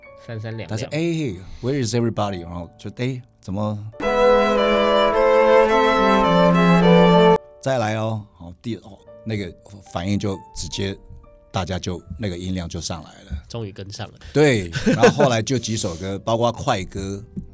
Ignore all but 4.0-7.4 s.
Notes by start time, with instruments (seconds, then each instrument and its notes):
4.00 cello G#3, trombone B3, flute B4, violin E5
4.56 trombone E4, violin D5
5.12 cello A3, flute A4, violin C5
5.68 trombone C4, violin E5
5.97 cello G3
6.23 cello F3, violin D5
6.54 flute G#4, violin E5
6.81 trombone B3, flute A4, violin D5
7.12 trombone A3